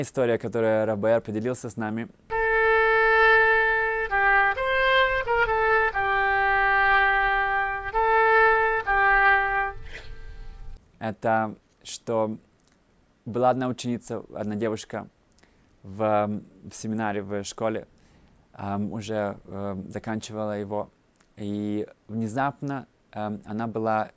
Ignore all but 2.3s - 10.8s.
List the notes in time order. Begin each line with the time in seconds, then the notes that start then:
2.30 A4
4.09 G4
4.56 C5
5.25 A#4
5.46 A4
5.93 G4
7.92 A4
8.85 G4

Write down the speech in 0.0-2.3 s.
история, которую Рабер поделился с нами,